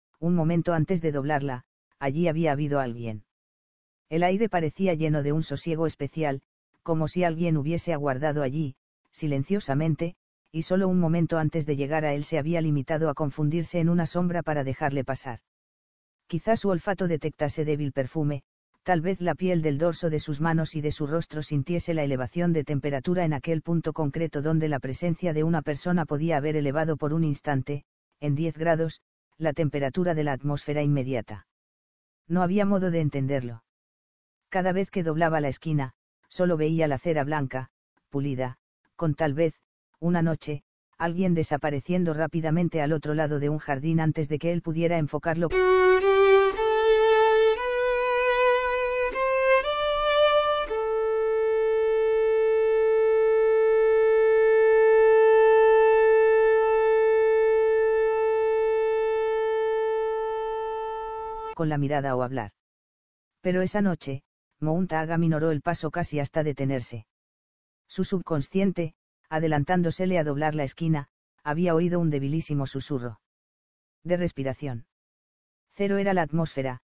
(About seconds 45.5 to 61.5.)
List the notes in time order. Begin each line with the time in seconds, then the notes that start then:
45.52 F#4
46.00 G4
46.56 A4
47.56 B4
49.13 C5
49.63 D5
50.68 A4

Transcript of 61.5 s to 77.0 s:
con la mirada o hablar. Pero esa noche, Mountag minoró el paso casi hasta detenerse. Su subconsciente, adelantándosele a doblar la esquina, había oído un debilísimo susurro. De respiración. Cero era la atmósfera,